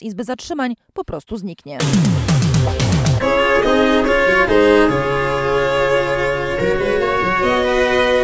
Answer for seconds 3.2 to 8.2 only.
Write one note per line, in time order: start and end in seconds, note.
3.20 3.60 C#4
3.20 3.62 F4
3.20 4.26 G#4
3.20 3.62 C#5
3.62 4.05 C4
3.62 4.06 D#4
3.62 4.03 D#5
4.03 4.25 C#4
4.03 4.48 F4
4.03 4.46 C#5
4.25 4.46 F#3
4.25 4.45 C#5
4.45 4.88 G#3
4.45 4.89 D#4
4.45 6.56 G#4
4.45 4.89 C5
4.88 6.57 C#3
4.88 6.58 F4
4.88 7.41 C#5
6.56 6.79 F#3
6.56 8.24 F#4
6.56 6.77 A#4
6.79 6.99 G#3
6.79 7.00 B4
6.99 7.21 A#3
6.99 7.63 C#5
7.22 7.42 F#3
7.41 8.24 B3
7.41 8.24 D#5
7.63 8.24 B4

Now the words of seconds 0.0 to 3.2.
Izby Zatrzymań po prostu zniknie.